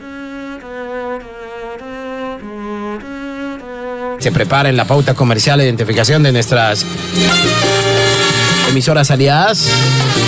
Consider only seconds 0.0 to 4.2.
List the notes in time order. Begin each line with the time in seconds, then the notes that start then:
0.00 C#4
0.61 B3
1.21 A#3
1.79 C4
2.40 G#3
3.01 C#4
3.59 B3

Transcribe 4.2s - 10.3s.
se preparen la pauta comercial de identificación de nuestras emisoras aliadas.